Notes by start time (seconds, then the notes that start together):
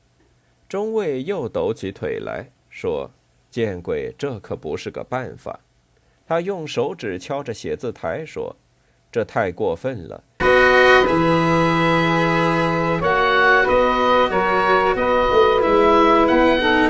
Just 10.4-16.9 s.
10.40 B3 F#4 B4 D#5
11.06 E3 G#4 E5
12.99 A#3 F#4 C#5 F#5
13.63 B3 B4 D#5
14.30 F#3 A#4 C#5
14.95 B3 B4 D#5
15.31 A3
15.60 G#3 E4 E5
16.27 B3 F#5
16.59 D#4 A4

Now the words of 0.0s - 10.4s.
中尉又抖起腿来说：“见鬼，这可不是个办法。”他用手指敲着写字台说：“这太过分了。